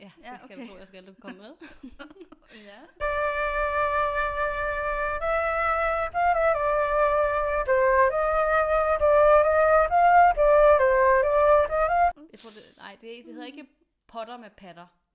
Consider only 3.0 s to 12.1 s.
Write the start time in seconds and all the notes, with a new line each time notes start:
3.00 D5
5.20 E5
6.13 F5
6.33 E5
6.54 D5
7.66 C5
8.10 D#5
8.99 D5
9.43 D#5
9.89 F5
10.36 D5
10.78 C5
11.22 D5
11.68 D#5
11.88 F5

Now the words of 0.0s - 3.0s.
Ja, ja det skal jeg tro, jeg skal du komme med. ja.